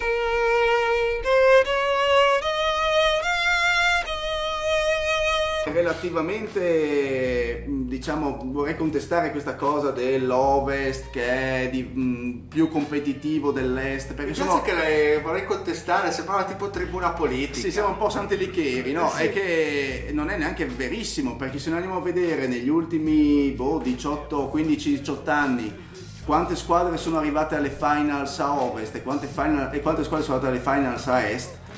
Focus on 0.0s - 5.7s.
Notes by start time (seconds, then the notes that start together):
0.00 A#4
1.23 C5
1.65 C#5
2.41 D#5
3.22 F5
4.05 D#5